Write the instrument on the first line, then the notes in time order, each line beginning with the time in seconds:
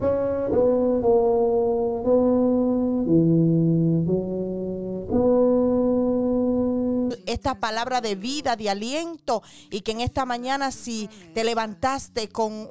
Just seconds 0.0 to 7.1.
tuba
0.00 C#4
0.52 B3
1.02 A#3
2.04 B3
3.06 E3
4.06 F#3
5.11 B3